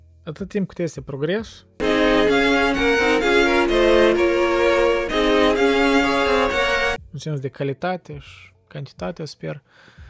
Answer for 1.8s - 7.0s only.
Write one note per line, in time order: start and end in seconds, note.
1.80 2.27 C4
1.80 2.26 D#4
1.80 2.74 G#4
1.80 2.29 D#5
2.26 2.96 C#4
2.26 2.76 C#4
2.26 2.73 F5
2.73 2.98 A#3
2.73 3.22 A#4
2.73 3.19 F#5
2.98 3.22 C4
2.98 3.22 D#4
3.19 3.69 C#4
3.19 5.08 F4
3.19 3.44 G#4
3.19 3.66 F5
3.44 3.68 A#4
3.68 4.15 A3
3.68 4.14 C5
3.68 4.15 D#5
4.14 5.09 A#3
4.14 5.07 A#4
4.14 5.09 C#5
5.08 5.57 C4
5.08 5.54 D#4
5.08 6.03 G#4
5.08 5.55 D#5
5.55 6.26 C#4
5.55 6.03 C#4
5.55 6.49 F5
6.03 6.50 G#4
6.03 6.96 C#5
6.26 6.49 C4
6.50 6.96 A#3
6.50 6.96 A#4
6.50 6.96 F#5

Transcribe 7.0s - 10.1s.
în sens de calitate și cantitate, sper,